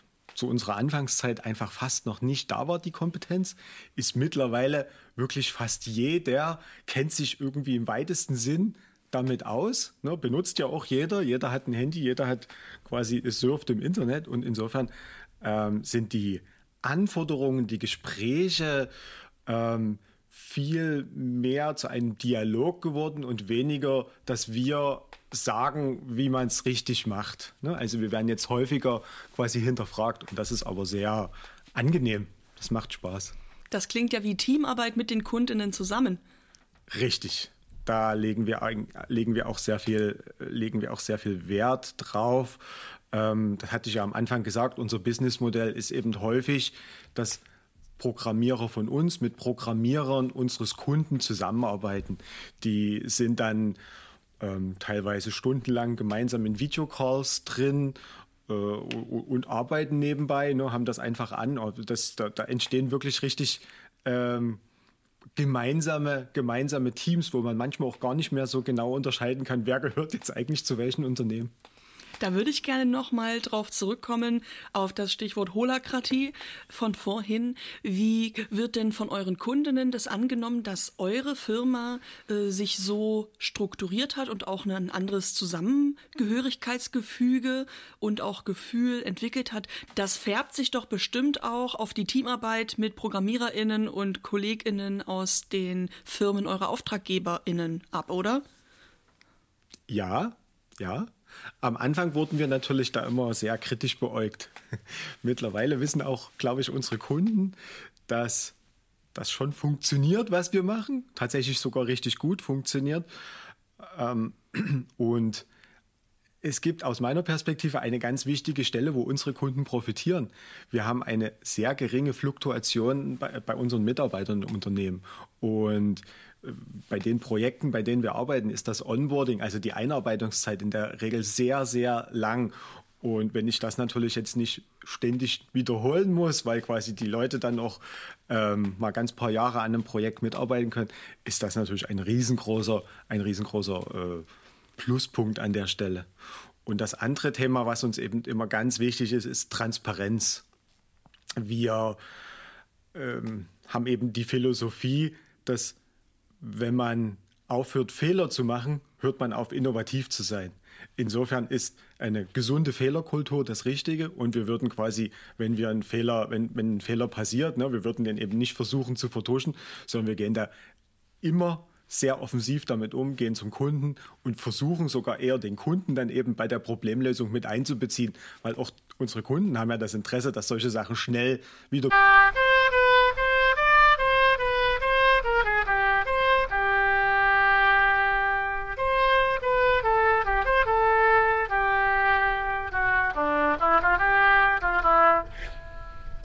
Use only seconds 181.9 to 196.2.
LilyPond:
\new Staff \with { instrumentName = "oboe" } { \time 4/4 \tempo 4 = 144 g'4 c''4 b'4 c''4 | d''4 c''4 b'4 c''4 | ais'8 gis'8 g'4 c''4 g'4~ | g'1~ |
g'8 c''4. b'4 a'4 | g'8 c''8 a'2 g'4~ | g'2 fis'4 d'4 | e'8 f'8 g'4. f'8 e'4 | }